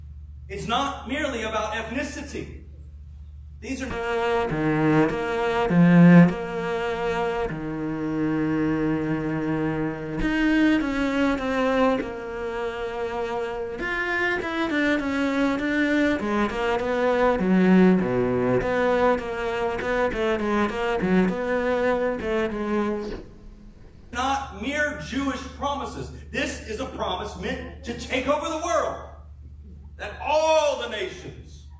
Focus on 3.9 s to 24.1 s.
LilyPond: \new Staff \with { instrumentName = "cello" } { \time 4/4 \tempo 4 = 100 ais4 dis4 ais4 f4 | ais2 dis2~ | dis2~ dis8 dis'4 cis'8~ | cis'8 c'4 ais2~ ais8~ |
ais8 f'4 e'8 d'8 cis'4 d'8~ | d'8 gis8 ais8 b4 fis4 b,8~ | b,8 b4 ais4 b8 a8 gis8 | ais8 fis8 b4. a8 gis4 | }